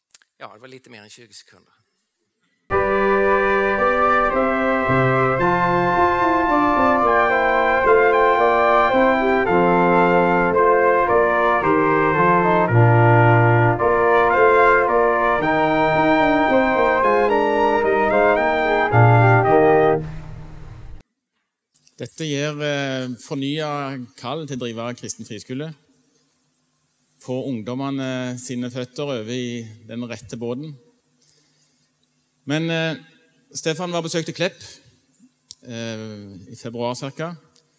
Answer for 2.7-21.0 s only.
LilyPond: <<
  \new Staff \with { instrumentName = "trumpet" } { \time 4/4 \tempo 4 = 111 d''2. e''4~ | e''4 a''2. | g''4. f''8 g''2~ | g''8 f''2 c''4 d''8~ |
d''8 c''2 ais'4.~ | ais'8 d''4 f''4 d''4 g''8~ | g''2~ g''8 gis''8 ais''4 | dis''8 f''8 g''4 f''4 dis''4 | }
  \new Staff \with { instrumentName = "flute" } { \time 4/4 b'2 d''4 c''4~ | c''2. d''4~ | d''8 c''2 d''4 c''8 | g'8 a'2 c''4 ais'8~ |
ais'4. a'4 f'4.~ | f'8 ais'4 c''4 ais'4.~ | ais'4. c''4. ais'4~ | ais'8 c''8 ais'8 gis'4 g'4. | }
  \new Staff \with { instrumentName = "trombone" } { \time 4/4 g'1~ | g'4 f'2.~ | f'8 e'4 f'2 e'8~ | e'8 c'2 f'4.~ |
f'8 g'4 f'8 dis'8 d'4.~ | d'8 f'2. dis'8~ | dis'2~ dis'8 f'8 d'4 | dis'2 d'4 ais4 | }
  \new Staff \with { instrumentName = "tuba" } { \time 4/4 g2 b4 c'4 | c4 f4 f'8 e'8 d'8 c'8 | ais4. a4 ais4 c'8~ | c'8 f2 a4 ais8~ |
ais8 dis4 f4 ais,4.~ | ais,8 ais4 a4 ais4 dis8~ | dis8 dis'8 d'8 c'8 ais8 gis4. | g8 gis8 ais4 ais,4 dis4 | }
>>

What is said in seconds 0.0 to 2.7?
Ja, det var lite mer än 20 sekunder.